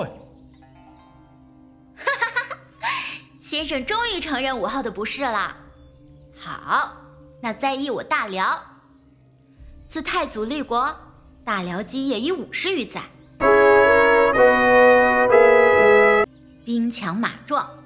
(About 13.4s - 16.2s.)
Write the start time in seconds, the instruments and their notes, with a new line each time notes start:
13.40 tuba C#4, trombone E4, horn G#4, trumpet C#5
13.85 horn A#4
14.32 tuba B3, trombone F#4, horn B4, trumpet D#5
15.28 tuba A#3, trombone G#4, trumpet E5
15.78 tuba G#3